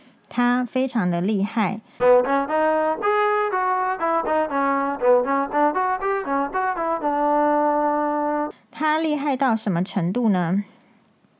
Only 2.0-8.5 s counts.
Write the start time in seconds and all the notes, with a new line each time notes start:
2.00 B3
2.25 C#4
2.48 D#4
3.02 G#4
3.51 F#4
3.99 E4
4.25 D#4
4.49 C#4
5.00 B3
5.24 C#4
5.52 D4
5.74 F#4
6.01 G4
6.25 C#4
6.53 F#4
6.76 E4
7.01 D4